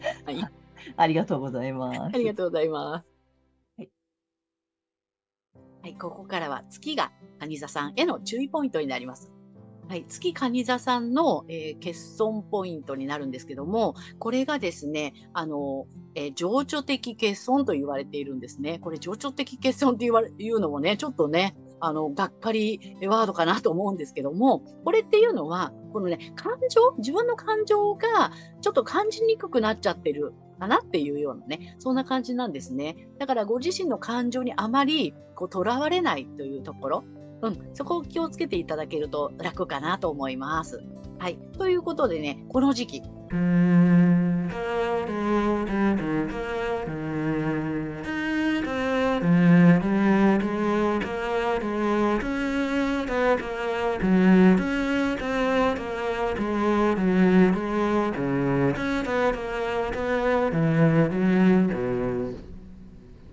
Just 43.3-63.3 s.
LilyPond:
\new Staff \with { instrumentName = "cello" } { \time 4/4 \tempo 4 = 101 f2 ais4 gis4 | g8 dis8 ais4 dis2 | dis'4 c'4 f4 g4 | gis4 ais4 gis4 cis'4~ |
cis'8 b8 ais4 fis4 cis'4 | c'4 ais4 gis4 fis4 | gis4 cis4 cis'8 b8 ais4 | b4 e4 fis4 b,4 | }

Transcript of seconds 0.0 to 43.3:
う。はい。ありがとうございます。ありがとうございます。はい。はい、ここからは月が蟹座さんへの注意ポイントになります。はい、月蟹座さんの、えー、欠損ポイントになるんですけども、これがですね、あの、えー、情緒的欠損と言われているんですね。これ情緒的欠損って言われ、言うのもね、ちょっとね、あの、がっかりワードかなと思うんですけども、これっていうのは、このね、感情、自分の感情がちょっと感じにくくなっちゃってるかなっていうようなね、そんな感じなんですね。だからご自身の感情にあまりこう囚われないというところ、うん、そこを気をつけていただけると楽かなと思います。はい。ということでね、この時期、